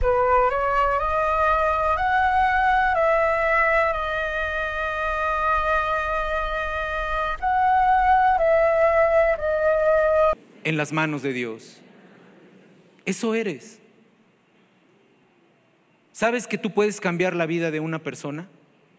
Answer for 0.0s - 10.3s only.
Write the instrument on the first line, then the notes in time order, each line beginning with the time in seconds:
flute
0.01 B4
0.50 C#5
0.99 D#5
1.97 F#5
2.95 E5
3.92 D#5
7.39 F#5
8.37 E5
9.37 D#5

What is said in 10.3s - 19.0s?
en las manos de Dios. Eso eres. ¿Sabes que tú puedes cambiar la vida de una persona?